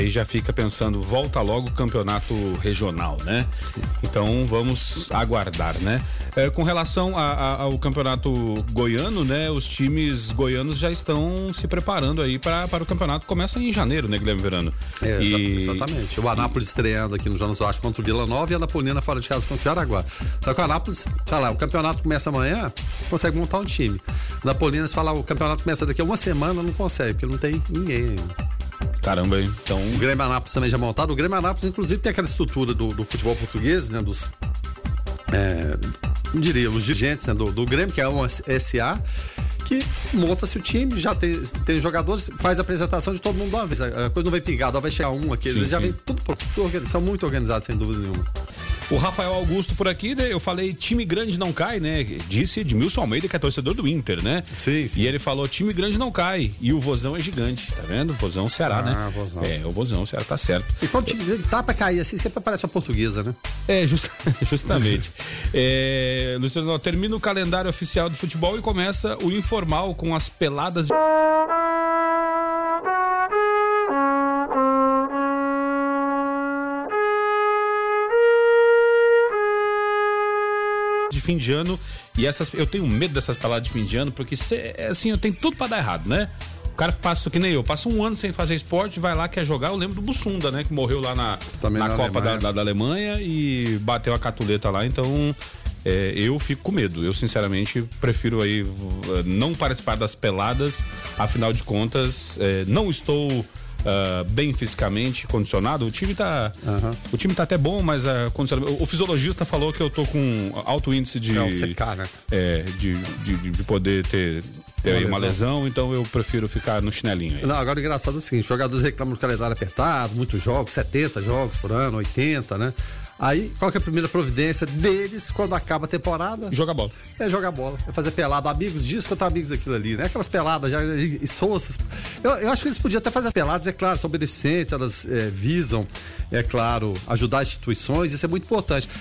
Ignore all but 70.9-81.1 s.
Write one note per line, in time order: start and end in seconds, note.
70.90 71.48 D#4
71.48 72.83 E4
72.84 73.29 F#4
73.30 73.89 G#4
73.89 74.49 C#4
74.53 75.09 C4
75.09 76.89 C#4
76.89 78.09 G#4
78.09 79.29 A#4
79.30 81.10 G#4